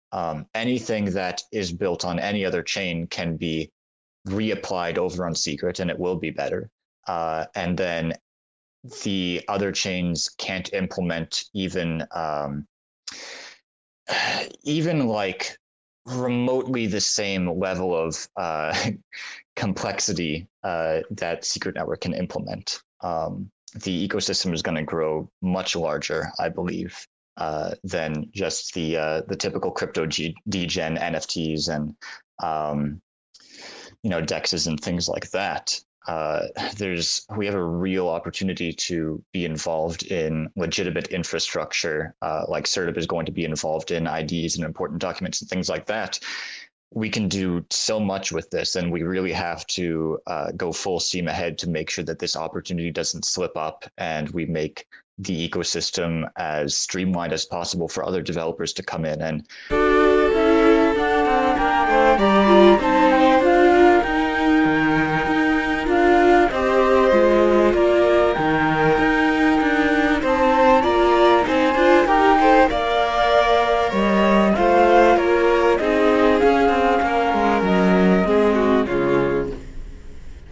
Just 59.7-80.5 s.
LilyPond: <<
  \new Staff \with { instrumentName = "flute" } { \time 4/4 \tempo 4 = 97 d''4 e''4 fis''4 g''4 | ais''4 a''8 g''8 f''4 g''4~ | g''2 f''4 dis''4~ | dis''4 d''4 g''2~ |
g''4 a''4 ais''4 gis''4 | g''4 f''2 dis''4 | f''4 cis''4 dis''4 f''4~ | f''4 dis''2 cis''4 | }
  \new Staff \with { instrumentName = "violin" } { \time 4/4 a'2. ais'8 c''8 | d''4 c''4. ais'4.~ | ais'2. c''4~ | c''4 ais'2.~ |
ais'4 c''4 d''4 c''4 | ais'8 c''8 d''2 cis''4 | c''4 ais'4 gis'2 | ais'2 gis'8 fis'8 f'4 | }
  \new Staff \with { instrumentName = "viola" } { \time 4/4 fis'4 e'4 d'2 | g'8 f'8 dis'4 f'4 dis'4~ | dis'2 f'4 g'4 | f'2 dis'2~ |
dis'2 f'4 dis'8 f'8 | g'8 a'8 ais'2. | f'2 dis'4 cis'4~ | cis'2 c'4 gis4 | }
  \new Staff \with { instrumentName = "cello" } { \time 4/4 d'4 cis'4 d'8 c'8 ais8 a8 | g4 c'4 d'4 dis'4 | dis4 dis'4 d'4 c'4 | gis4 ais4 dis4 dis'4 |
d'4 c'4 ais4 c'8 d'8 | dis'4 ais2 g4 | a4 ais4 c'4 cis'8 c'8 | ais8 gis8 fis4 gis4 cis4 | }
>>